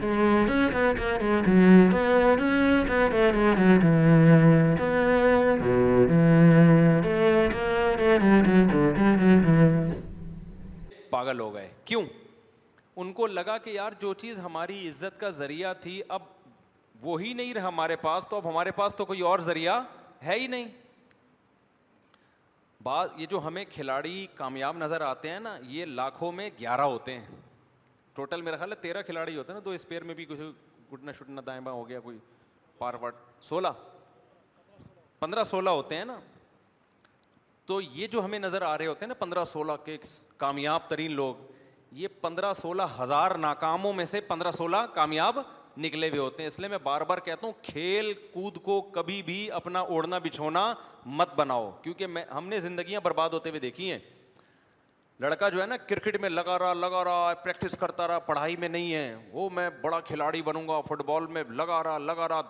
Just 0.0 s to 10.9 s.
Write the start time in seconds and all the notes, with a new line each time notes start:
0.00 G#3
0.48 C#4
0.72 B3
0.97 A#3
1.20 G#3
1.45 F#3
1.91 B3
2.38 C#4
2.87 B3
3.11 A3
3.34 G#3
3.56 F#3
3.82 E3
4.78 B3
5.60 B2
6.07 E3
7.03 A3
7.51 A#3
7.98 A3
8.20 G3
8.45 F#3
8.71 D3
8.96 G3
9.18 F#3
9.43 E3